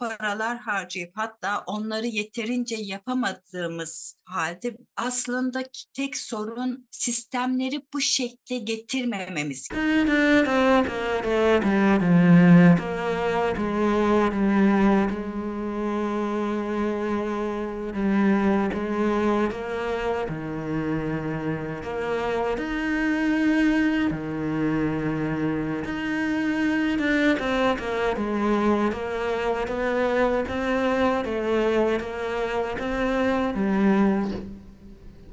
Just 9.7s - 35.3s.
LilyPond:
\new Staff \with { instrumentName = "cello" } { \time 4/4 \tempo 4 = 78 dis'8 d'8 c'8 ais8 a8 g8 f4 | ais4 gis4 g4 gis4~ | gis2~ gis8. g4 gis16~ | gis8. ais4 dis2 ais16~ |
ais8. dis'2 dis4~ dis16~ | dis4 dis'4. d'8 c'8 ais8 | gis4 ais4 b4 c'4 | a4 ais4 c'4 g4 | }